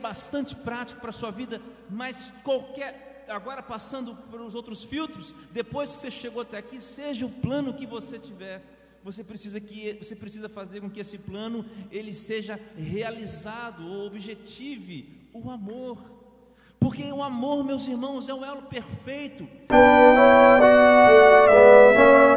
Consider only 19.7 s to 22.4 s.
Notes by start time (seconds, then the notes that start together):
19.70 B3 D4 B4 G5
20.15 E4 C#5
20.58 F#4 D5 F#5
21.05 A3
21.47 G#3 B3 E5
21.94 A#3 C#4 C#5